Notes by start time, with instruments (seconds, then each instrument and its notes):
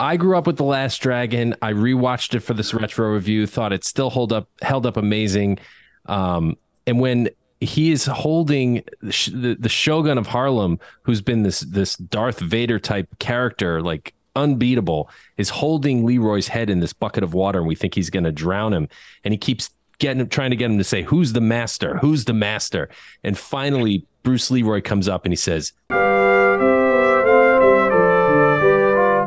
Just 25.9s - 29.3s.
25.90 tuba G3, trombone G4, horn B4, trumpet F5
26.58 tuba C4, horn C5, trumpet E5
26.89 tuba B3
27.22 tuba A3, trombone C4, trumpet F5
27.60 tuba G3, trumpet E5
27.90 tuba F3, trombone A4, trumpet D5
28.26 tuba D3
28.59 tuba G3, trombone G4, horn B4
28.95 trombone F4